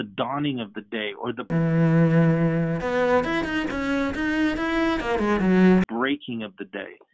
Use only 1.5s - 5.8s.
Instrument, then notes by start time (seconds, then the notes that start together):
cello
1.50 E3
2.80 B3
3.24 E4
3.44 D#4
3.70 C#4
4.14 D#4
4.57 E4
5.00 A#3
5.19 G#3
5.39 F#3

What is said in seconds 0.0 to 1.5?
dawning of the day or the